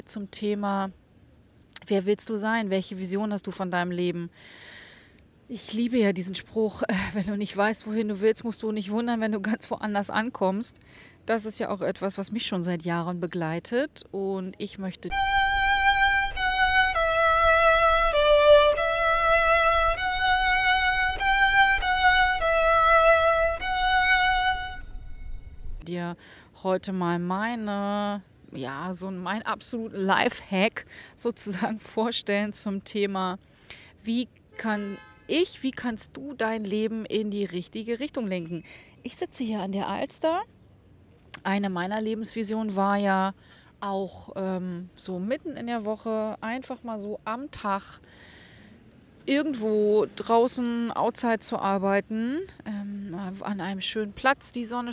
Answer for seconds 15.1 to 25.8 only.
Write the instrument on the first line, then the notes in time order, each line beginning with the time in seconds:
violin
15.10 G5
16.36 F#5
16.94 E5
18.12 D5
18.76 E5
19.97 F#5
21.19 G5
21.81 F#5
22.40 E5
23.59 F#5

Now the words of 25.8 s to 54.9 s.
dir heute mal meine, ja, so mein absoluten Life-Hack sozusagen vorstellen zum Thema, wie kann ich, wie kannst du dein Leben in die richtige Richtung lenken? Ich sitze hier an der Alster. Eine meiner Lebensvisionen war ja, auch ähm, so mitten in der Woche einfach mal so am Tag irgendwo draußen outside zu arbeiten, ähm, an einem schönen Platz. Die Sonne